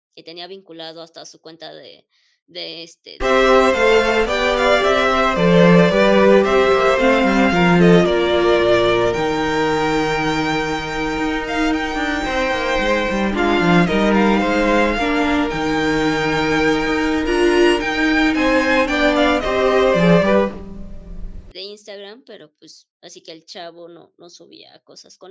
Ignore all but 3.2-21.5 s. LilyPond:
<<
  \new Staff \with { instrumentName = "violin" } { \time 4/4 \tempo 4 = 111 e''4 f''4 g''8 f''8 e''4 | d''2 e''4 f''4~ | f''8 dis''8 d''2 g''4~ | g''2.~ g''16 f''8 g''16~ |
g''2~ g''8. f''4 dis''16~ | dis''16 f''2~ f''8 g''4~ g''16~ | g''2 ais''4 g''4 | gis''4 g''8 f''8 dis''4 d''4 | }
  \new Staff \with { instrumentName = "violin" } { \time 4/4 c''2 d''4. c''8~ | c''4 b'4 c''2 | ais'8 a'8 ais'2.~ | ais'1~ |
ais'8. c''2 f'4 ais'16~ | ais'8. c''4 ais'2~ ais'16~ | ais'1 | c''4 d''4 c''4. b'8 | }
  \new Staff \with { instrumentName = "viola" } { \time 4/4 g'4 a'4 g'2 | a'4 g'2 c'4 | f'2. dis'4~ | dis'1~ |
dis'2~ dis'8. d'4 dis'16~ | dis'4.~ dis'16 d'4 dis'4~ dis'16~ | dis'2 f'4 dis'4~ | dis'4 d'4 g'4 gis'8 g'8 | }
  \new Staff \with { instrumentName = "cello" } { \time 4/4 c'4 a4 b4 c'4 | f4 g4 c'8 ais8 a8 g8 | f4 ais4 ais,4 dis4~ | dis2~ dis8. dis'4~ dis'16~ |
dis'16 d'8 c'8 ais8 gis8 g8 gis8 f8 g16~ | g8. gis4 ais4 dis4~ dis16~ | dis4~ dis16 dis'8. d'4 dis'4 | c'4 b4 c'4 f8 g8 | }
>>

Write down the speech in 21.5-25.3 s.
de Instagram, pero pues así que el chavo no, no subía cosas con